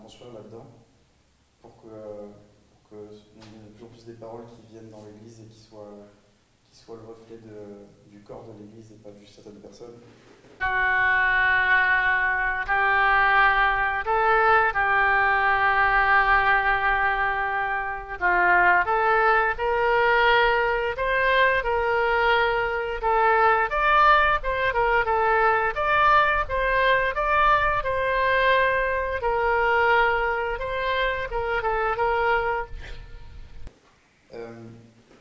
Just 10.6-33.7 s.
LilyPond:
\new Staff \with { instrumentName = "oboe" } { \time 4/4 \tempo 4 = 87 fis'2. g'4~ | g'4 a'4 g'2~ | g'2. f'4 | a'4 ais'2 c''4 |
ais'2 a'4 d''4 | c''8 ais'8 a'4 d''4 c''4 | d''4 c''2 ais'4~ | ais'4 c''4 ais'8 a'8 ais'4 | }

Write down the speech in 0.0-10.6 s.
construire là-dedans pour que, pour que ait de plus des paroles qui viennent dans l'Église et qui soient, qui soient le reflet du corps de l'Église et pas juste certaines personnes.